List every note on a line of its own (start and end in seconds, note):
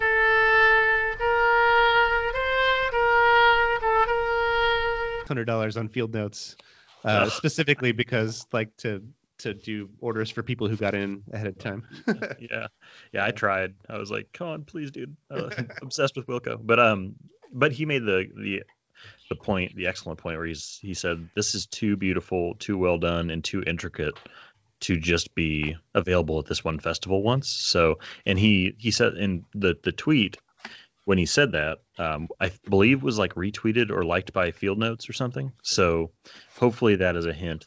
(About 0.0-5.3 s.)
0.00 1.15 A4
1.19 2.33 A#4
2.33 2.91 C5
2.92 3.79 A#4
3.81 4.06 A4
4.06 5.23 A#4